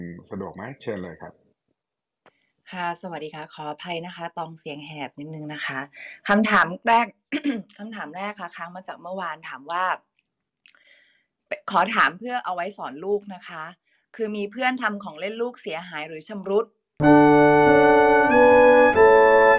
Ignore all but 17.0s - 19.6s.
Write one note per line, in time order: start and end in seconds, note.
17.00 17.65 D4
17.00 18.93 D4
17.00 18.27 A4
17.00 18.30 F#5
17.65 18.28 C#4
18.27 18.93 B3
18.27 18.92 B4
18.27 18.94 G#5
18.93 19.58 A3
18.93 19.58 E4
18.93 19.58 C#5
18.93 19.58 A5